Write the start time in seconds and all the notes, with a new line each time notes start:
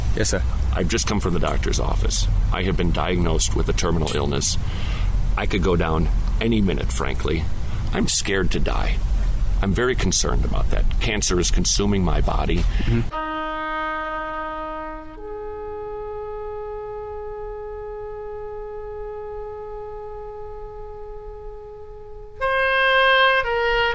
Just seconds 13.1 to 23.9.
13.11 D#4
15.16 G#4
22.40 C5
23.44 A#4